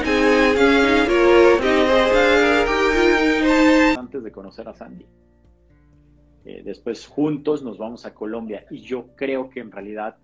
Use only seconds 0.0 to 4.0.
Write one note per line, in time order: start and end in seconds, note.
0.00 0.56 C4
0.00 0.53 D#4
0.00 1.08 G#4
0.00 0.55 G#5
0.55 1.06 C#4
0.55 0.83 C#4
0.55 1.08 F5
0.83 1.06 D#4
1.06 1.58 A#3
1.06 1.59 F4
1.06 1.60 A#4
1.06 1.61 C#5
1.58 2.10 C4
1.58 1.86 G4
1.58 2.13 D#5
1.64 1.88 D#4
1.86 2.67 G#4
1.86 2.39 C5
2.13 2.65 D4
2.13 2.65 F5
2.41 3.41 A#4
2.65 3.95 D#4
2.65 2.93 G4
2.65 3.44 G5
2.94 3.17 F4
3.17 3.95 D#4
3.41 3.94 C5
3.48 3.95 A5